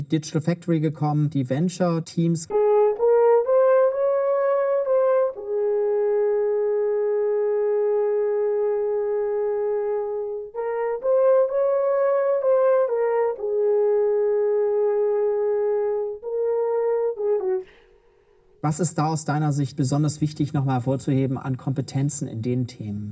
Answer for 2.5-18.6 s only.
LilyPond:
\new Staff \with { instrumentName = "horn" } { \time 4/4 \tempo 4 = 127 gis'4 ais'4 c''4 cis''4~ | cis''4 c''4 gis'2~ | gis'1~ | gis'1~ |
gis'4 ais'4 c''4 cis''4~ | cis''4 c''4 ais'4 gis'4~ | gis'1~ | gis'4 ais'2 gis'8 fis'8 | }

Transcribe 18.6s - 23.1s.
Was ist da aus deiner Sicht besonders wichtig nochmal hervorzuheben an Kompetenzen in den Themen?